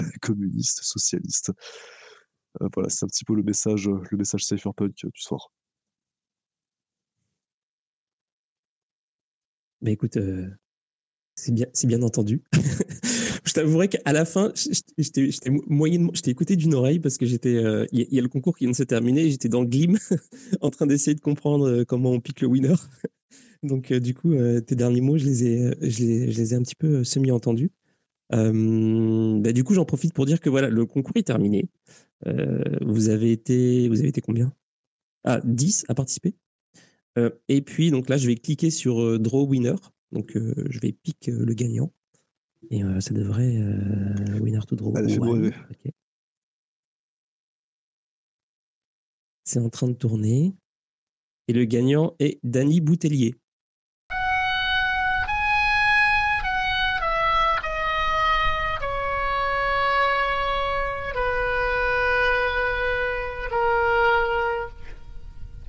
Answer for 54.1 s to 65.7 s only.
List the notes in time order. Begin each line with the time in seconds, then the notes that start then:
54.10 F#5
55.27 G#5
56.43 F#5
57.01 E5
57.62 D#5
58.80 C#5
61.14 B4
63.51 A#4